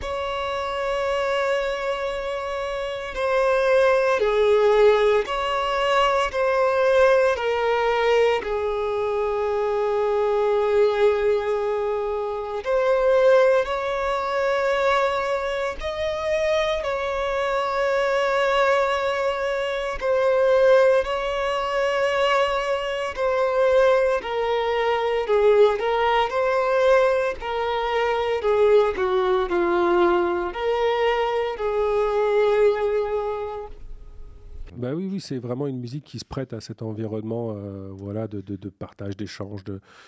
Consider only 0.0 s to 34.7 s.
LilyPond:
\new Staff \with { instrumentName = "violin" } { \time 4/4 \tempo 4 = 57 cis''2. c''4 | gis'4 cis''4 c''4 ais'4 | gis'1 | c''4 cis''2 dis''4 |
cis''2. c''4 | cis''2 c''4 ais'4 | gis'8 ais'8 c''4 ais'4 gis'8 fis'8 | f'4 ais'4 gis'2 | }